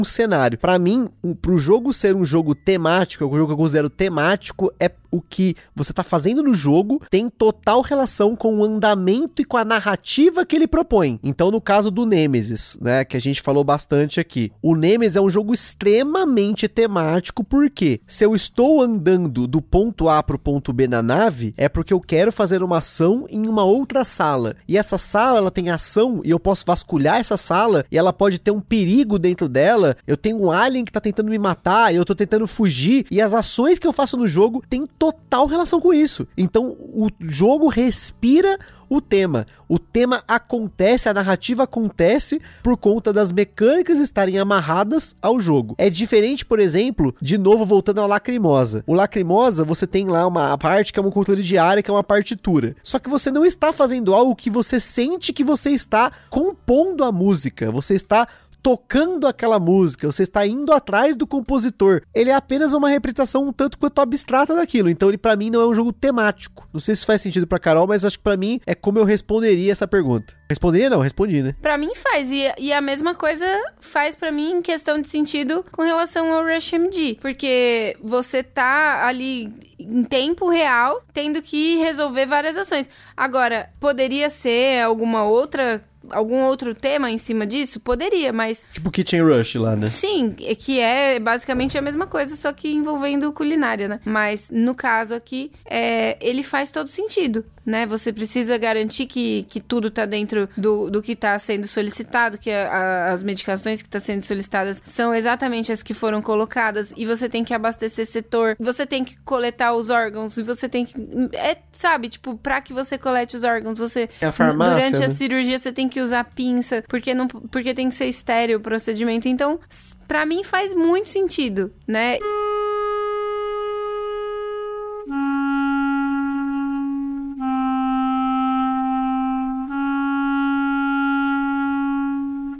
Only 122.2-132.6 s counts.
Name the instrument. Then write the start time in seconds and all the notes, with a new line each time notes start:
clarinet
122.20 G#4
125.06 C#4
127.37 C4
129.67 C#4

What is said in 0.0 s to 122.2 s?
cenário. Para mim, um, pro jogo ser um jogo temático, o jogo que eu considero temático é o que você está fazendo no jogo tem total relação com o andamento e com a narrativa que ele propõe. Então, no caso do Nemesis, né, que a gente falou bastante aqui, o Nemesis é um jogo extremamente temático porque se eu estou andando do ponto A para o ponto B na nave, é porque eu quero fazer uma ação em uma outra sala. E essa sala ela tem ação e eu posso vasculhar essa sala e ela pode ter um perigo dentro dela. Eu tenho um alien que está tentando me matar, e eu estou tentando fugir e as ações que eu faço no jogo têm total relação com isso. Então o jogo respira o tema. O tema acontece, a narrativa acontece por conta das mecânicas estarem amarradas ao jogo. É diferente, por exemplo, de novo voltando ao Lacrimosa. O Lacrimosa, você tem lá uma parte que é um controle de área, que é uma partitura. Só que você não está fazendo algo que você sente que você está compondo a música. Você está tocando aquela música, você está indo atrás do compositor. Ele é apenas uma representação um tanto quanto abstrata daquilo. Então ele para mim não é um jogo temático. Não sei se faz sentido para Carol, mas acho que para mim é como eu responderia essa pergunta. Responderia não, respondi, né? Pra mim faz. E, e a mesma coisa faz para mim em questão de sentido com relação ao Rush MD. Porque você tá ali em tempo real, tendo que resolver várias ações. Agora, poderia ser alguma outra algum outro tema em cima disso? Poderia, mas Tipo Kitchen Rush lá, né? Sim, é que é basicamente a mesma coisa, só que envolvendo culinária, né? Mas no caso aqui, é, ele faz todo sentido, né? Você precisa garantir que, que tudo tá dentro do, do que está sendo solicitado, que a, a, as medicações que estão tá sendo solicitadas são exatamente as que foram colocadas, e você tem que abastecer setor, você tem que coletar os órgãos, e você tem que. É, sabe, tipo, pra que você colete os órgãos, você. É a farmácia, durante né? a cirurgia você tem que usar pinça, porque, não, porque tem que ser estéreo o procedimento. Então, Pra mim faz muito sentido, né?